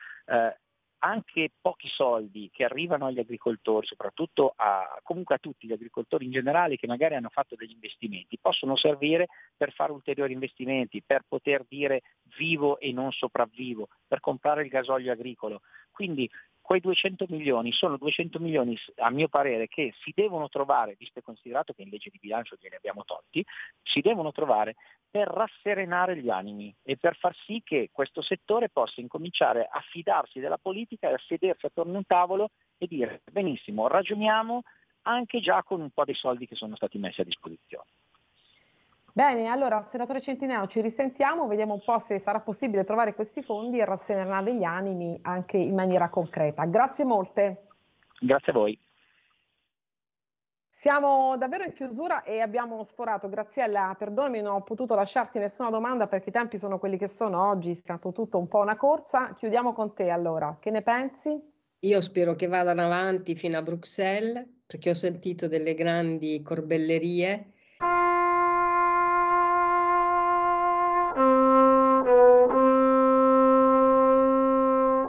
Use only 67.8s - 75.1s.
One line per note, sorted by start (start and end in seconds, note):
67.81 71.15 F4
71.15 72.04 C4
72.04 72.49 B3
72.51 75.08 C4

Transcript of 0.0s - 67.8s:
Eh, anche pochi soldi che arrivano agli agricoltori, soprattutto a, comunque a tutti gli agricoltori in generale che magari hanno fatto degli investimenti, possono servire per fare ulteriori investimenti, per poter dire vivo e non sopravvivo, per comprare il gasolio agricolo. Quindi quei 200 milioni sono 200 milioni a mio parere che si devono trovare, visto e considerato che in legge di bilancio gliene abbiamo tolti, si devono trovare per rasserenare gli animi e per far sì che questo settore possa incominciare a fidarsi della politica e a sedersi attorno a un tavolo e dire benissimo, ragioniamo anche già con un po' dei soldi che sono stati messi a disposizione. Bene, allora, senatore Centineo, ci risentiamo, vediamo un po' se sarà possibile trovare questi fondi e rasserenare gli animi anche in maniera concreta. Grazie molte. Grazie a voi. Siamo davvero in chiusura e abbiamo sforato. Graziella, perdonami, non ho potuto lasciarti nessuna domanda perché i tempi sono quelli che sono oggi, è stato tutto un po' una corsa. Chiudiamo con te allora. Che ne pensi? Io spero che vadano avanti fino a Bruxelles perché ho sentito delle grandi corbellerie